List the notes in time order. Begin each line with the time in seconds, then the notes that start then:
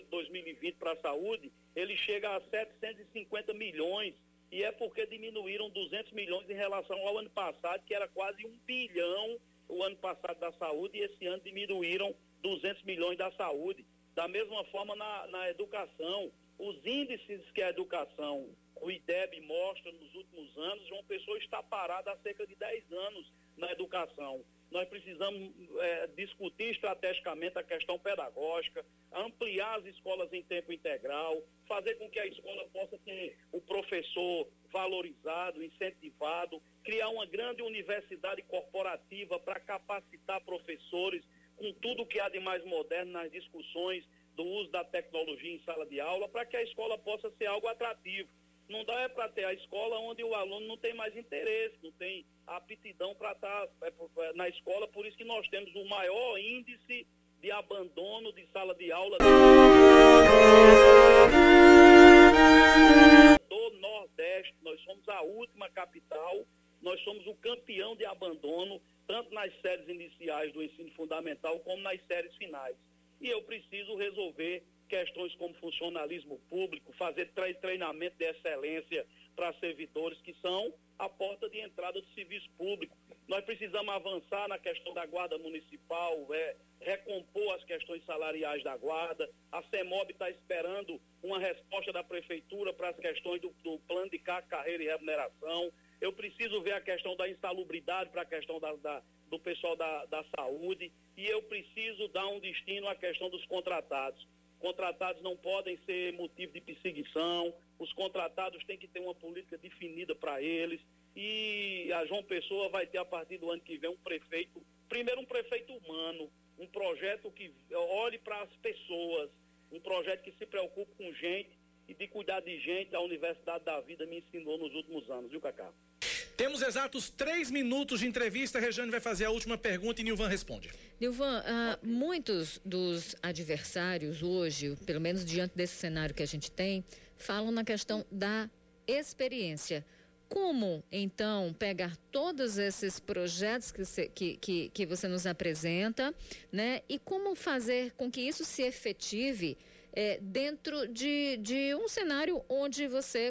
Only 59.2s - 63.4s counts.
59.20 C4 D#4 G4 D#5
59.72 A#3
60.25 A3 G#4 C5
60.77 A#3
61.29 D4 F4 A#4 F5
62.31 D#4 G5
62.86 D4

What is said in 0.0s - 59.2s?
de 2020 para a saúde, ele chega a 750 milhões, e é porque diminuíram 200 milhões em relação ao ano passado, que era quase um bilhão o ano passado da saúde, e esse ano diminuíram 200 milhões da saúde. Da mesma forma na, na educação, os índices que a educação, o IDEB mostra nos últimos anos, João Pessoa está parada há cerca de 10 anos na educação nós precisamos é, discutir estrategicamente a questão pedagógica, ampliar as escolas em tempo integral, fazer com que a escola possa ter o professor valorizado, incentivado, criar uma grande universidade corporativa para capacitar professores com tudo que há de mais moderno nas discussões do uso da tecnologia em sala de aula, para que a escola possa ser algo atrativo. Não dá é para ter a escola onde o aluno não tem mais interesse, não tem aptidão para estar tá, é, é, na escola, por isso que nós temos o maior índice de abandono de sala de aula